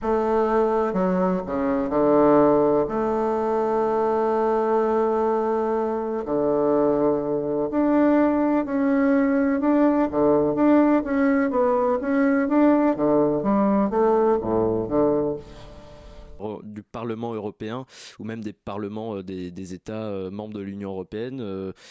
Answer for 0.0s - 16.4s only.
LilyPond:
\new Staff \with { instrumentName = "bassoon" } { \time 4/4 \tempo 4 = 125 a2 fis4 cis4 | d2 a2~ | a1~ | a4 d2. |
d'2 cis'2 | d'4 d4 d'4 cis'4 | b4 cis'4 d'4 d4 | g4 a4 a,4 d4 | }